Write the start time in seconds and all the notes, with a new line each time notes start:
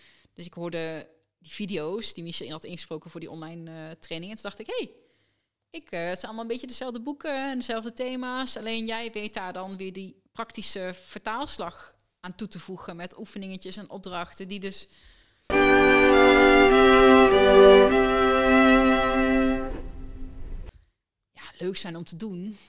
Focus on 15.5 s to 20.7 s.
15.50 B3 D4 G4 G5
16.12 F5
16.68 C4 E5
17.30 G3 B3 D5
17.86 C4 E5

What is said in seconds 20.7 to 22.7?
ja, leuk zijn om te doen.